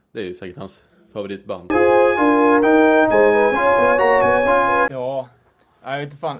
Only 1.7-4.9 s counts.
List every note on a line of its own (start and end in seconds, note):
1.70 2.18 F4
1.70 2.16 G#4
1.70 2.16 C5
1.70 2.61 G#5
2.16 2.62 D4
2.16 2.62 F4
2.16 3.08 A#4
2.62 3.53 D#4
2.62 3.08 D#4
2.62 3.07 G5
3.09 3.51 G#3
3.09 3.33 C5
3.09 3.99 G#5
3.33 3.52 B4
3.51 3.73 C#4
3.51 3.97 F4
3.51 4.66 C#5
3.78 3.99 B3
3.97 4.22 A#3
3.97 4.43 F#4
3.97 4.21 A#5
4.21 4.44 B3
4.21 4.88 G#5
4.44 4.88 C#4
4.44 4.88 F4
4.67 4.88 B4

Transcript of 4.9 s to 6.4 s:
Ja, jag vet inte fan.